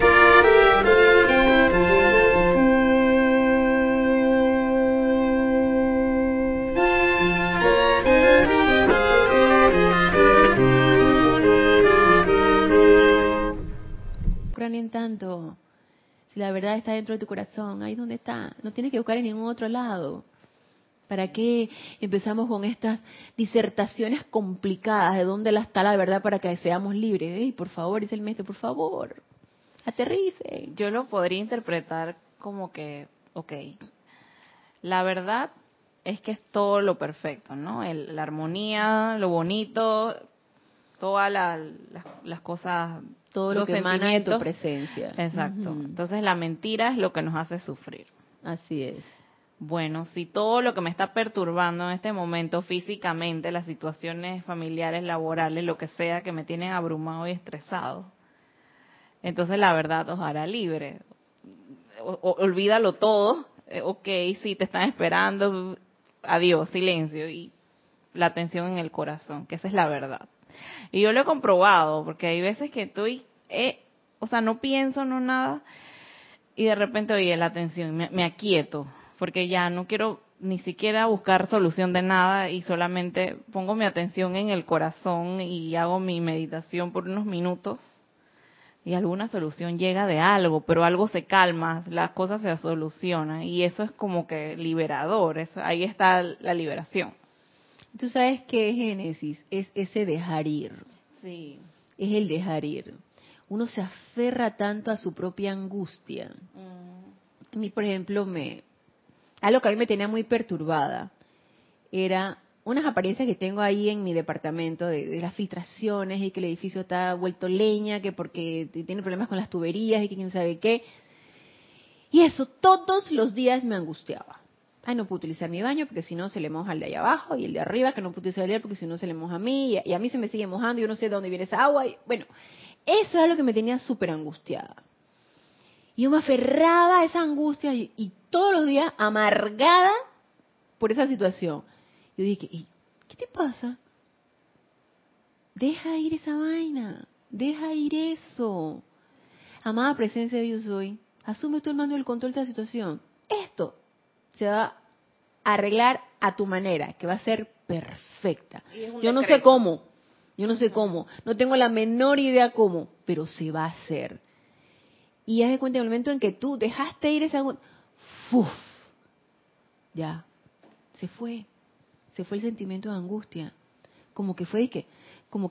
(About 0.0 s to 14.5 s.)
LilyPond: <<
  \new Staff \with { instrumentName = "oboe" } { \time 4/4 \tempo 4 = 142 d''4 e''4 f''4 g''4 | a''2 g''2~ | g''1~ | g''1 |
a''2 ais''4 gis''4 | g''4 f''4 dis''8 d''8 dis''4 | d''4 c''4 dis''4 c''4 | d''4 dis''4 c''2 | }
  \new Staff \with { instrumentName = "violin" } { \time 4/4 ais'2 c''2~ | c''1~ | c''1~ | c''1~ |
c''2 cis''4 c''4 | ais'8 dis''8 c''2. | b'4 g'2 gis'4~ | gis'4 ais'4 gis'2 | }
  \new Staff \with { instrumentName = "cello" } { \time 4/4 f'4 g'4 f'4. e'8 | f'2 e'2~ | e'1~ | e'1 |
f'2. dis'8 f'8 | g'4 gis'4 g'4 gis'8 f'8 | d'8 dis'16 f'16 dis'2. | f'4 dis'2. | }
  \new Staff \with { instrumentName = "tuba" } { \time 4/4 ais4 a8 g8 a4 c'4 | f8 g8 a8 f8 c'2~ | c'1~ | c'1 |
f'4 f4 ais4 c'8 d'8 | dis'8 c'8 gis8 ais8 c'4 f4 | g4 c4 c'8 ais8 gis4 | g8 f8 g4 gis2 | }
>>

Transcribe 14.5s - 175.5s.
craneen tanto! Si la verdad está dentro de tu corazón, ahí donde está. No tienes que buscar en ningún otro lado. ¿Para qué empezamos con estas disertaciones complicadas de dónde está la verdad para que seamos libres? ¡Ey, por favor! Dice el maestro, por favor aterrice. Yo lo podría interpretar como que, ok, la verdad es que es todo lo perfecto, ¿no? la armonía, lo bonito, todas las cosas, todo lo que emana de tu presencia. Exacto. Entonces la mentira es lo que nos hace sufrir. Así es. Bueno, si todo lo que me está perturbando en este momento físicamente, las situaciones familiares, laborales, lo que sea que me tienen abrumado y estresado, entonces la verdad os hará libre. olvídalo todo, eh, ok, sí, te están esperando, adiós, silencio, y la atención en el corazón, que esa es la verdad. Y yo lo he comprobado, porque hay veces que estoy, eh, o sea, no pienso, no nada, y de repente, oye, la atención, me, me aquieto, porque ya no quiero ni siquiera buscar solución de nada y solamente pongo mi atención en el corazón y hago mi meditación por unos minutos y alguna solución llega de algo, pero algo se calma, las cosas se solucionan y eso es como que liberador, ahí está la liberación. Tú sabes que es Génesis, es ese dejar ir. Sí. Es el dejar ir. Uno se aferra tanto a su propia angustia. Mm. A mí, por ejemplo, me algo que a mí me tenía muy perturbada era unas apariencias que tengo ahí en mi departamento de, las filtraciones y que el edificio está vuelto leña, que porque tiene problemas con las tuberías y que quién sabe qué. Y eso todos los días me angustiaba. Ay, no puedo utilizar mi baño porque si no se le moja al de allá abajo y el de arriba que no puedo utilizar el de porque si no se le moja a mí y a, mí se me sigue mojando, yo no sé de dónde viene esa agua. Y, bueno, eso era lo que me tenía súper angustiada. Yo me aferraba a esa angustia y, todos los días amargada por esa situación. Yo dije, ¿qué te pasa? Deja ir esa vaina, deja ir eso. Amada presencia de Dios hoy, asume tú el mando del control de la situación. Esto se va a arreglar a tu manera, que va a ser perfecta. Yo no sé cómo, yo no sé cómo, no tengo la menor idea cómo, pero se va a hacer. Y haz de cuenta en el momento en que tú dejaste ir esa... ¡Fuf! Ya, se fue. Se fue el sentimiento de angustia. Como que fue, que, como